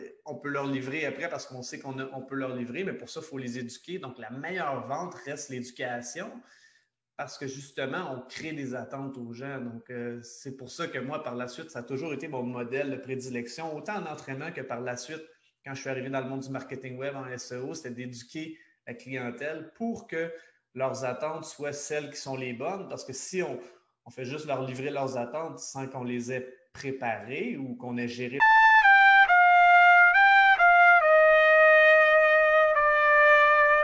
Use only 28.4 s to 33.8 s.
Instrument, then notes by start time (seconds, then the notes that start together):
trumpet
28.40 A5
28.83 G5
29.27 F5
30.14 G5
30.58 F5
31.00 D#5
32.75 D5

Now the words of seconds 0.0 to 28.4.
on peut leur livrer après parce qu'on sait qu'on on peut leur livrer, mais pour ça, il faut les éduquer. Donc, la meilleure vente reste l'éducation parce que justement, on crée des attentes aux gens. Donc, euh, c'est pour ça que moi, par la suite, ça a toujours été mon modèle de prédilection, autant en entraînement que par la suite, quand je suis arrivé dans le monde du marketing web en SEO, c'était d'éduquer la clientèle pour que leurs attentes soient celles qui sont les bonnes. Parce que si on, fait juste leur livrer leurs attentes sans qu'on les ait préparées ou qu'on ait géré